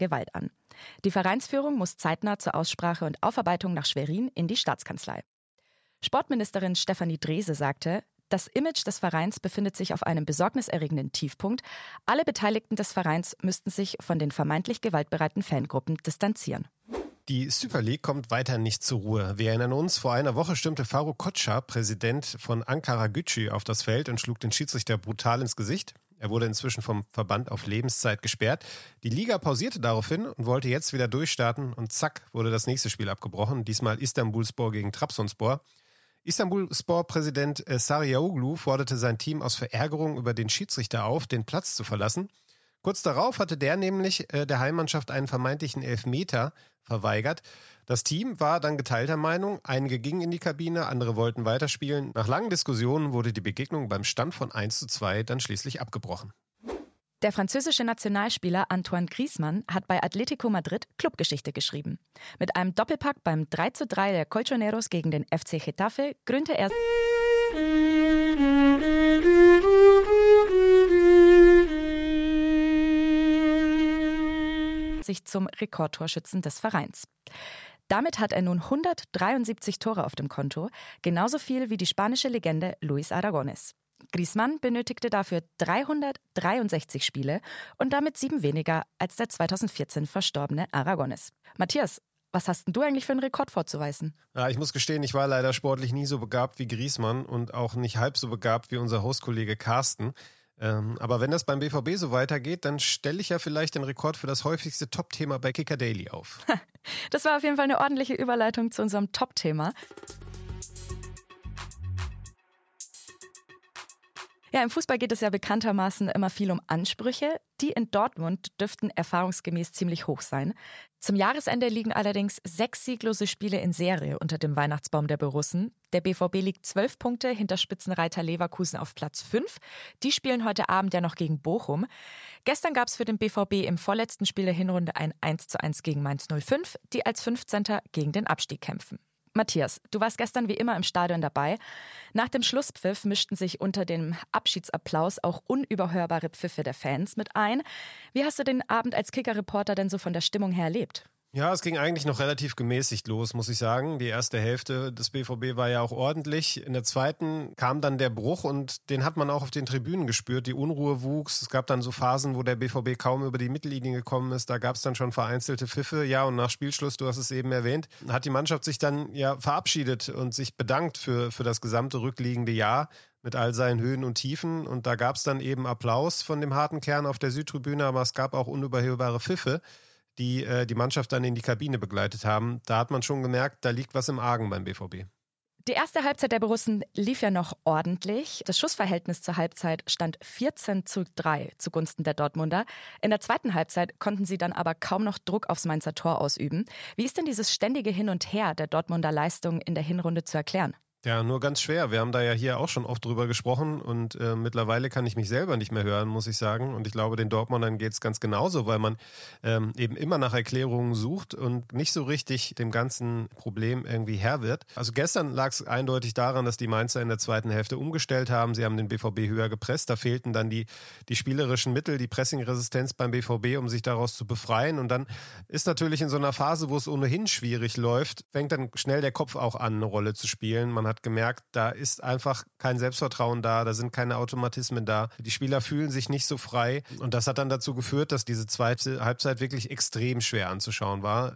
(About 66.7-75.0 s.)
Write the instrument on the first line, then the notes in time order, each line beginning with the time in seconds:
viola
66.70 A#4
67.53 D#4
68.37 C#4
68.79 D#4
69.22 F4
69.61 G4
70.05 G#4
70.48 F#4
70.88 F4
71.67 D#4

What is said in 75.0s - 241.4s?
sich zum Rekordtorschützen des Vereins. Damit hat er nun 173 Tore auf dem Konto, genauso viel wie die spanische Legende Luis Aragones. Griezmann benötigte dafür 363 Spiele und damit sieben weniger als der 2014 verstorbene Aragones. Matthias, was hast denn du eigentlich für einen Rekord vorzuweisen? Ja, ich muss gestehen, ich war leider sportlich nie so begabt wie Griesmann und auch nicht halb so begabt wie unser Hostkollege Carsten. Ähm, aber wenn das beim BVB so weitergeht, dann stelle ich ja vielleicht den Rekord für das häufigste Top-Thema bei Kicker Daily auf. Das war auf jeden Fall eine ordentliche Überleitung zu unserem Top-Thema. Ja, im Fußball geht es ja bekanntermaßen immer viel um Ansprüche. Die in Dortmund dürften erfahrungsgemäß ziemlich hoch sein. Zum Jahresende liegen allerdings sechs sieglose Spiele in Serie unter dem Weihnachtsbaum der Borussen. Der BVB liegt zwölf Punkte hinter Spitzenreiter Leverkusen auf Platz fünf. Die spielen heute Abend ja noch gegen Bochum. Gestern gab es für den BVB im vorletzten Spiel der Hinrunde ein 1 zu 1 gegen Mainz 05, die als 15. gegen den Abstieg kämpfen. Matthias, du warst gestern wie immer im Stadion dabei. Nach dem Schlusspfiff mischten sich unter dem Abschiedsapplaus auch unüberhörbare Pfiffe der Fans mit ein. Wie hast du den Abend als Kicker-Reporter denn so von der Stimmung her erlebt? Ja, es ging eigentlich noch relativ gemäßigt los, muss ich sagen. Die erste Hälfte des BVB war ja auch ordentlich. In der zweiten kam dann der Bruch und den hat man auch auf den Tribünen gespürt. Die Unruhe wuchs. Es gab dann so Phasen, wo der BVB kaum über die Mittellinie gekommen ist. Da gab es dann schon vereinzelte Pfiffe. Ja, und nach Spielschluss, du hast es eben erwähnt, hat die Mannschaft sich dann ja verabschiedet und sich bedankt für, für das gesamte rückliegende Jahr mit all seinen Höhen und Tiefen. Und da gab es dann eben Applaus von dem harten Kern auf der Südtribüne, aber es gab auch unüberhörbare Pfiffe die äh, die Mannschaft dann in die Kabine begleitet haben. Da hat man schon gemerkt, da liegt was im Argen beim BVB. Die erste Halbzeit der Borussen lief ja noch ordentlich. Das Schussverhältnis zur Halbzeit stand 14 zu 3 zugunsten der Dortmunder. In der zweiten Halbzeit konnten sie dann aber kaum noch Druck aufs Mainzer Tor ausüben. Wie ist denn dieses ständige Hin und Her der Dortmunder Leistung in der Hinrunde zu erklären? Ja, nur ganz schwer. Wir haben da ja hier auch schon oft drüber gesprochen und äh, mittlerweile kann ich mich selber nicht mehr hören, muss ich sagen. Und ich glaube, den Dortmundern geht's ganz genauso, weil man ähm, eben immer nach Erklärungen sucht und nicht so richtig dem ganzen Problem irgendwie Herr wird. Also gestern lag es eindeutig daran, dass die Mainzer in der zweiten Hälfte umgestellt haben. Sie haben den BVB höher gepresst. Da fehlten dann die, die spielerischen Mittel, die Pressingresistenz beim BVB, um sich daraus zu befreien. Und dann ist natürlich in so einer Phase, wo es ohnehin schwierig läuft, fängt dann schnell der Kopf auch an, eine Rolle zu spielen. Man hat gemerkt, da ist einfach kein Selbstvertrauen da, da sind keine Automatismen da. Die Spieler fühlen sich nicht so frei und das hat dann dazu geführt, dass diese zweite Halbzeit wirklich extrem schwer anzuschauen war.